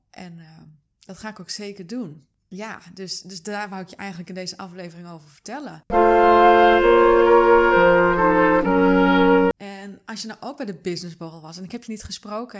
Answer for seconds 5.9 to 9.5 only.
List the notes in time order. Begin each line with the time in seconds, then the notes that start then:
5.90 A3 F4 C5 F5
6.81 A#3 C#5
7.25 A#4
7.71 F3 C5
8.16 D#4 A4
8.61 F#3 C#4 A#4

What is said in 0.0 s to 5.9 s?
En uh, dat ga ik ook zeker doen. Ja, dus, dus daar wou ik je eigenlijk in deze aflevering over vertellen.